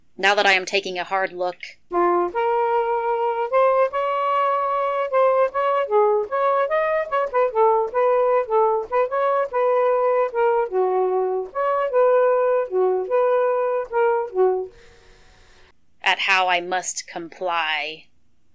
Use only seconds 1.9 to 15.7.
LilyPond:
\new Staff \with { instrumentName = "saxophone" } { \time 4/4 \tempo 4 = 150 f'4 ais'2. | c''4 cis''2. | c''4 cis''4 gis'4 cis''4 | dis''4 cis''8 b'8 a'4 b'4~ |
b'8 a'4 b'8 cis''4 b'4~ | b'4 ais'4 fis'2 | cis''4 b'2 fis'4 | b'2 ais'4 fis'4 | }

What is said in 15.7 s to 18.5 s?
at how I must comply,